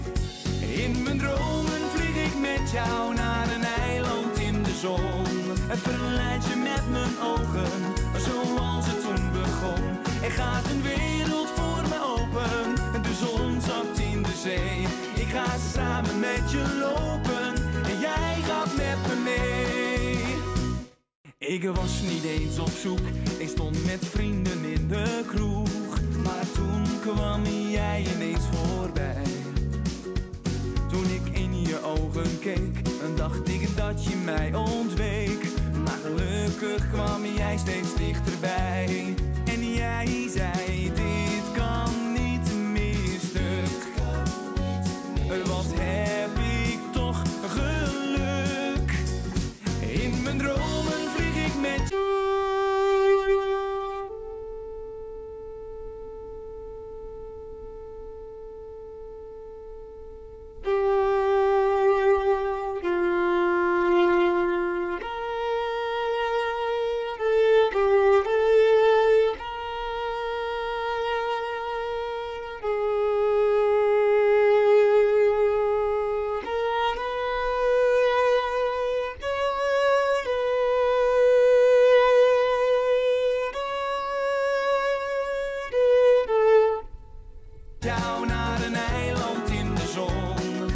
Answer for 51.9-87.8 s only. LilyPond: \new Staff \with { instrumentName = "violin" } { \time 4/4 \tempo 4 = 55 g'2 a'2~ | a'1 | g'2 f'2 | ais'2 a'8 g'8 a'4 |
ais'2. gis'4~ | gis'2~ gis'8 ais'8 b'4~ | b'4 cis''4 b'2~ | b'4 cis''2 b'8 a'8 | }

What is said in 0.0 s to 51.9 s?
in mijn dromen vlieg ik met jou naar een eiland in de zon. Het verleidt je met mijn ogen, zoals het toen begon. Er gaat een wereld zee. Ik ga samen met je lopen, en jij gaat met me mee. Ik was niet eens op zoek, ik stond met vrienden in de kroeg. Maar toen kwam jij ineens voorbij. Toen ik in je ogen keek, dacht ik dat je mij ontweek. Maar gelukkig kwam jij steeds dichterbij. En jij zei, dit kan niet meer. Wat heb ik toch geluk. In mijn dromen vlieg ik met